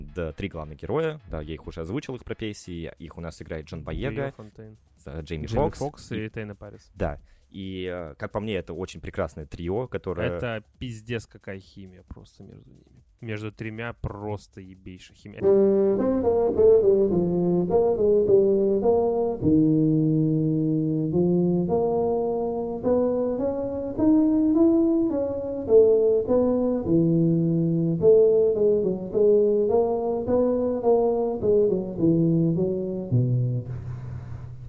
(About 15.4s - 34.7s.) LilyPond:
\new Staff \with { instrumentName = "tuba" } { \time 4/4 \tempo 4 = 105 g4 c'8 ais8 a8 g8 f4 | ais8 gis8 g4 ais4 dis4~ | dis2 f4 ais4~ | ais4 b4 cis'4 dis'4 |
e'4 cis'4 a4 b4 | e2 a4 gis8 fis8 | gis4 ais4 b4 ais4 | gis8 fis8 e4 fis4 b,4 | }